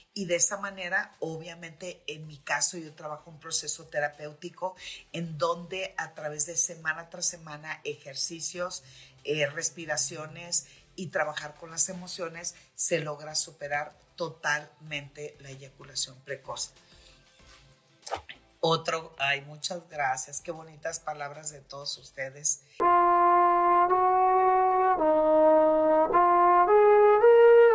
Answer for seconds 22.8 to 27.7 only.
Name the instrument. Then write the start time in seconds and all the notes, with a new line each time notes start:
trombone
22.80 F4
23.89 F#4
24.98 D#4
26.12 F4
26.67 G#4
27.20 A#4